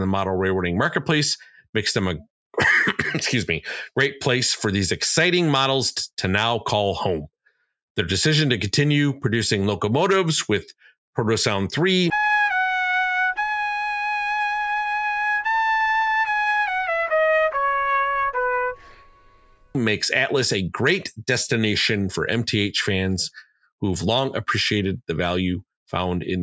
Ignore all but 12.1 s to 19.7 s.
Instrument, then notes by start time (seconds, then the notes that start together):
trumpet
12.10 G#5
12.50 F#5
13.36 G#5
15.44 A5
16.26 G#5
16.67 F#5
16.87 E5
17.09 D#5
17.52 C#5
18.33 B4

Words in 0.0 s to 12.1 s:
the model railroading marketplace makes them a excuse me, great place for these exciting models t- to now call home. Their decision to continue producing locomotives with Protosound 3